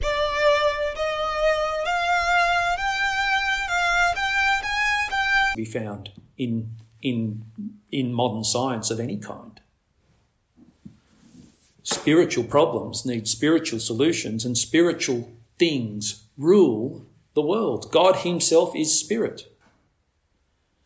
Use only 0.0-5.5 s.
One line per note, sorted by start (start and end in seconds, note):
0.02 0.94 D5
0.95 1.85 D#5
1.85 2.77 F5
2.77 3.68 G5
3.68 4.14 F5
4.15 4.62 G5
4.62 5.09 G#5
5.11 5.55 G5